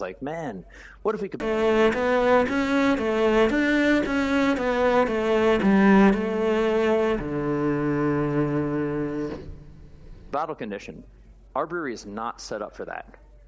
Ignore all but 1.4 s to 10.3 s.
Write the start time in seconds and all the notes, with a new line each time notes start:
1.40 A3
1.93 B3
2.49 C#4
2.97 A3
3.50 D4
4.06 C#4
4.57 B3
5.07 A3
5.62 G3
6.13 A3
7.19 D3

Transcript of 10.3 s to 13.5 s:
bottle condition? Our brewery is not set up for that.